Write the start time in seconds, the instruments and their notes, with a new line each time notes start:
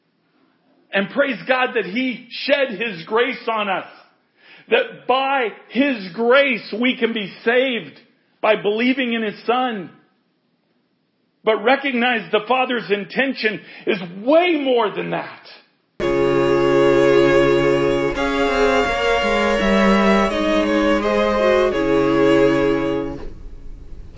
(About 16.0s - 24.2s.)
16.00 cello C#3, viola F4, violin G#4 C#5
18.14 cello C#4, viola G#4, violin C#5 F5
18.48 cello C4
18.86 cello A#3, viola A#4
19.22 cello G#3
19.60 cello G3, violin E5
20.29 cello G#3, viola D#4, violin D#5
20.66 violin C#5
21.00 viola G#4, violin C5 D#5
21.39 viola F#4
21.71 cello C#3, viola E4, violin G#4 C#5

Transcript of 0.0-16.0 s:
And praise God that he shed his grace on us. That by his grace we can be saved by believing in his son. But recognize the Father's intention is way more than that.